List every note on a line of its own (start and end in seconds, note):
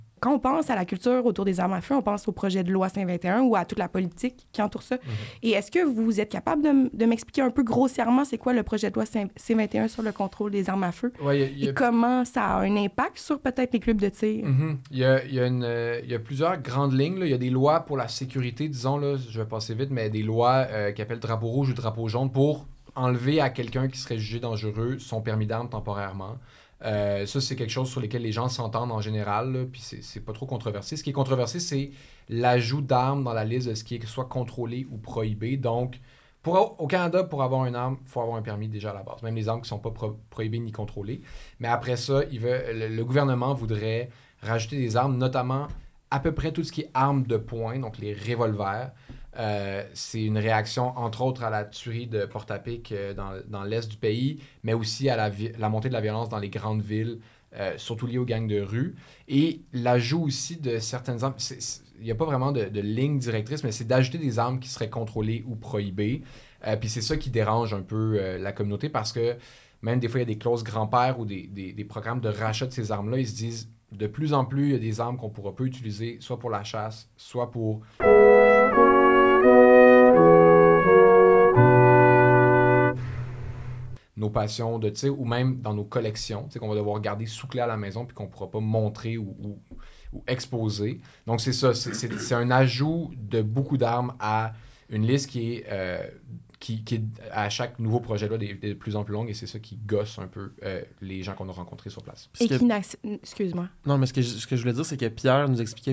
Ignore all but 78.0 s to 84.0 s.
78.00 78.73 G#3
78.00 78.71 B3
78.00 78.72 G#4
78.00 78.71 E5
78.71 79.43 A#3
78.71 79.41 C#4
78.71 80.11 F#4
78.71 79.41 C#5
79.41 80.82 B3
79.41 80.13 B3
79.41 80.12 D#5
80.11 80.82 E3
80.11 80.82 G#4
80.11 81.55 C#5
80.82 81.52 F#3
80.82 81.52 A#3
80.82 82.94 F#4
81.54 82.97 B2
81.54 82.96 D4
81.54 82.96 B4